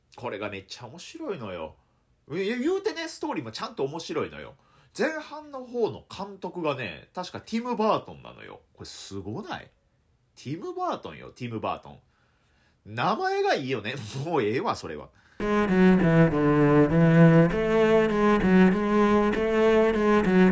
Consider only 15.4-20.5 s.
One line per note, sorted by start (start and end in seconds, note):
15.40 15.68 G#3
15.68 15.98 F#3
16.03 16.31 E3
16.31 16.89 D3
16.89 17.50 E3
17.51 18.09 A3
18.09 18.40 G#3
18.42 18.72 F#3
18.72 19.33 G#3
19.34 19.94 A3
19.94 20.24 G#3
20.25 20.52 F#3